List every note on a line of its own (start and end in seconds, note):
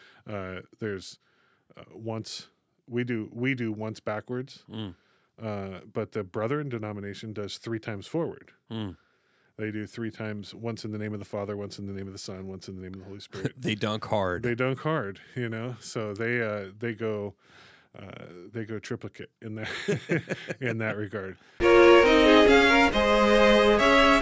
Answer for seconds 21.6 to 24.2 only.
21.60 22.02 A#3
21.60 22.03 F4
21.60 22.25 A#4
21.60 22.05 C#5
22.02 22.45 C4
22.02 22.45 D#4
22.02 22.47 D#5
22.25 22.68 G#4
22.45 22.89 C#4
22.45 22.91 C#4
22.45 22.91 F5
22.68 22.90 A#4
22.92 23.79 G#3
22.92 24.22 G#4
22.92 23.77 C5
22.92 23.78 D#5
23.77 24.22 C#4
23.77 24.21 C#5
23.77 24.22 E5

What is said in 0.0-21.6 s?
uh, there's uh, once we do we do once backwards. Uh, but the Brethren denomination does three times forward. They do three times, once in the name of the Father, once in the name of the Son, once in the name of the Holy Spirit. They dunk hard. they dunk hard, you know. So they uh, they go uh, they go triplicate in that in that regard,